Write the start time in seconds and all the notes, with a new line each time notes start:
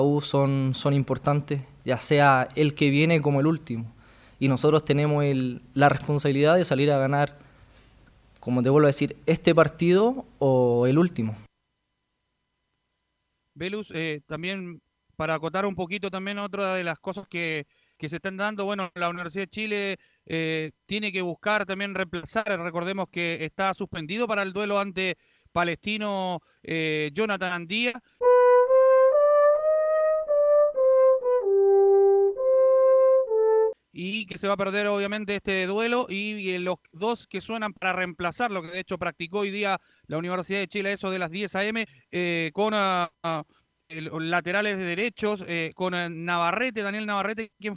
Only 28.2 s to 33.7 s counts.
28.21 B4
28.67 C5
29.12 D5
29.56 D#5
30.27 D5
30.74 C5
31.21 B4
31.41 G4
32.36 C5
33.27 A4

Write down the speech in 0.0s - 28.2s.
U son, son importantes, ya sea el que viene como el último. Y nosotros tenemos el- la responsabilidad de salir a ganar, como te vuelvo a decir, este partido o el último. Velus, eh, también para acotar un poquito también otra de las cosas que, que se están dando, bueno, la Universidad de Chile eh, tiene que buscar también reemplazar, recordemos que está suspendido para el duelo ante Palestino eh, Jonathan Andía